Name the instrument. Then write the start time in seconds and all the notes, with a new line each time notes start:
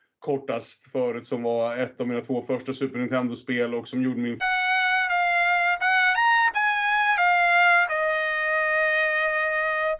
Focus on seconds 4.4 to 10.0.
trumpet
4.40 F#5
5.09 F5
5.80 F#5
6.15 A#5
6.53 G#5
7.17 F5
7.89 D#5